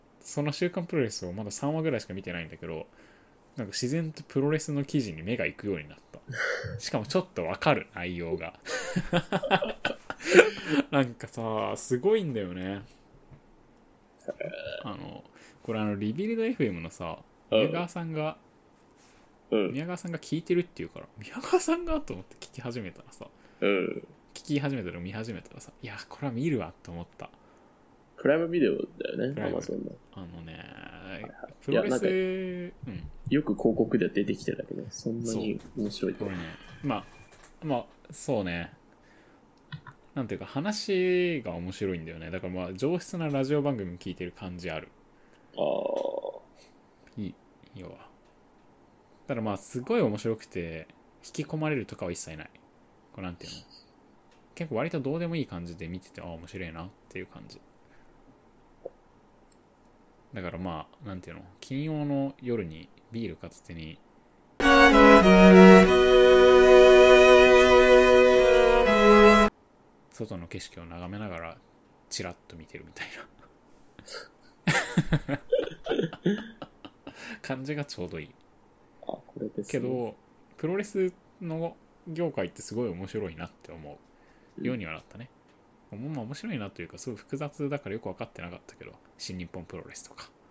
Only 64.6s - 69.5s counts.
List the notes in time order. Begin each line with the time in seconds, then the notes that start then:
64.60 A#3 C#4 C#5 F#5
64.90 G#3 B4 E5
65.20 F#3 F#4 A#4 D#5
65.54 E5
65.84 B3 B4 D#5
68.38 A#3
68.85 G#3 G#4 E5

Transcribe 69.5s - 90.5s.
外の景色を眺めながらチラッと見てるみたいな。感じがちょうどいい。あ、これです、ね。けどプロレスの業界ってすごい面白いなって思うようにはなったね、もうまあ面白いなというかすごい複雑だからよく分かってなかったけど新日本プロレスとか、